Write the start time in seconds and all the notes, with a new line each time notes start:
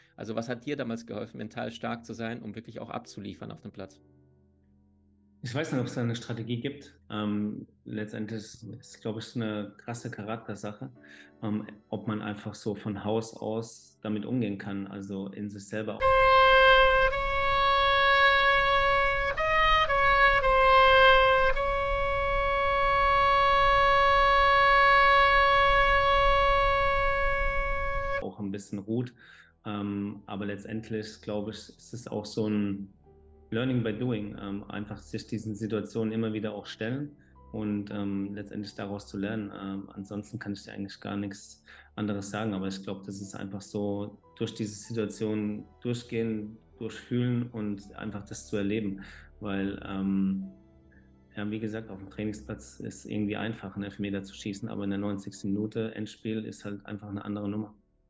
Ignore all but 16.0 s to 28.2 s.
16.00 C5
17.11 C#5
19.36 D#5
19.87 C#5
20.41 C5
21.55 C#5